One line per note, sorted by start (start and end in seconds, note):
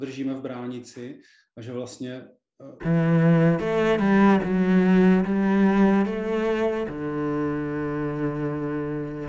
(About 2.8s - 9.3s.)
2.84 3.59 E3
3.59 3.99 A3
3.99 4.39 G3
4.43 5.24 F#3
5.25 6.05 G3
6.05 6.87 A3
6.88 9.28 D3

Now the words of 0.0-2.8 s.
držíme v bránici a že vlastně